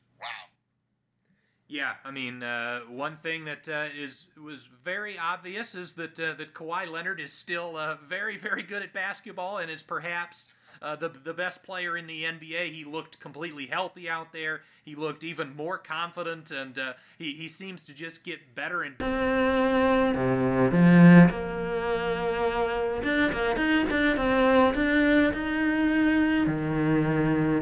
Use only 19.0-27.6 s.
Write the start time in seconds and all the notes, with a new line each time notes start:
19.00 C4
20.15 C3
20.71 F3
21.29 A#3
23.03 D4
23.32 A#3
23.56 D#4
23.90 D4
24.16 C4
24.75 D4
25.33 D#4
26.46 D#3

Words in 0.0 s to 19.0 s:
wow. Yeah, I mean, uh, one thing that uh, is was very obvious is that uh, that Kawhi Leonard is still uh, very, very good at basketball and is perhaps uh, the the best player in the NBA. He looked completely healthy out there. He looked even more confident, and uh, he he seems to just get better and